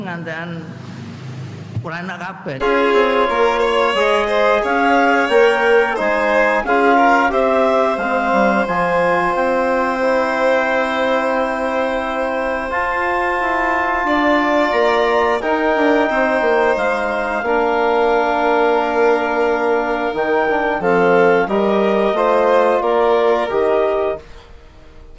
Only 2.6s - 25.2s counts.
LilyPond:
<<
  \new Staff \with { instrumentName = "clarinet" } { \time 4/4 \tempo 4 = 89 cis''2 dis''4 f''4 | g''4 gis''4 f''4 e''4 | f''4 gis''4 g''2~ | g''2. a''4~ |
a''2 ais''4 g''4~ | g''4 f''2.~ | f''2 g''4 f''4 | dis''2 d''4 dis''4 | }
  \new Staff \with { instrumentName = "violin" } { \time 4/4 gis'4 ais'8 cis''4 c''8 cis''4~ | cis''4 c''4 gis'8 ais'8 c''4~ | c''1~ | c''1~ |
c''4 d''2 ais'4 | c''2 ais'2~ | ais'2. a'4 | ais'4 c''4 ais'2 | }
  \new Staff \with { instrumentName = "trombone" } { \time 4/4 f'2 gis'2 | ais'4 dis'4 f'4 g'4 | c'4 f'2 e'4~ | e'2. f'4~ |
f'2. dis'4~ | dis'2 d'2~ | d'2 dis'8 d'8 c'4 | g'4 f'2 g'4 | }
  \new Staff \with { instrumentName = "bassoon" } { \time 4/4 cis'8 c'8 ais4 gis4 cis'4 | ais4 gis4 cis'4 c'4 | gis8 g8 f4 c'2~ | c'2. f'4 |
e'4 d'4 ais4 dis'8 d'8 | c'8 ais8 gis4 ais2~ | ais2 dis4 f4 | g4 a4 ais4 dis4 | }
>>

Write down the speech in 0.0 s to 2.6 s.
ngantekan ora enak kabeh